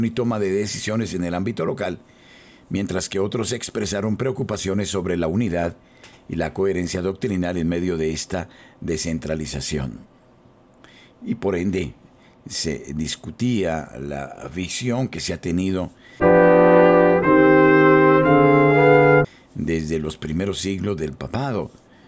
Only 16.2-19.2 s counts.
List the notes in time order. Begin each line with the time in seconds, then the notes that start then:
16.20 F3 B3 D4 G4
17.21 D#3 C4 G4 C5
18.23 D3 G#4 F5
18.74 B3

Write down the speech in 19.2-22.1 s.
desde los primeros siglos del papado